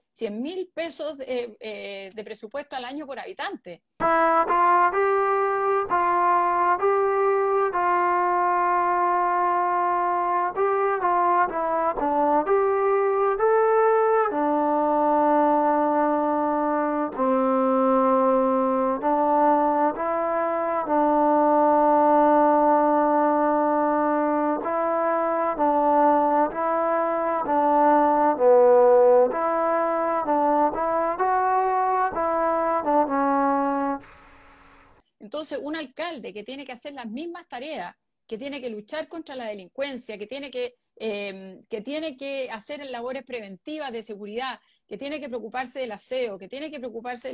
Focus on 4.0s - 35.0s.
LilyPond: \new Staff \with { instrumentName = "trombone" } { \time 4/4 \tempo 4 = 64 e'8 f'8 g'4 f'4 g'4 | f'2. g'8 f'8 | e'8 d'8 g'4 a'4 d'4~ | d'2 c'2 |
d'4 e'4 d'2~ | d'2 e'4 d'4 | e'4 d'4 b4 e'4 | d'8 e'8 fis'4 e'8. d'16 cis'4 | }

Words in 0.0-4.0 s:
100 mil pesos de, eh, de presupuesto al año por habitante.